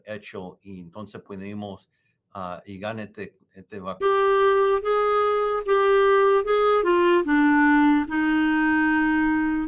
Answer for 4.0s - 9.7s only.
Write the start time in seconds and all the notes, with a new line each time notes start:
4.00 G4
4.81 G#4
5.65 G4
6.44 G#4
6.83 F4
7.24 D4
8.08 D#4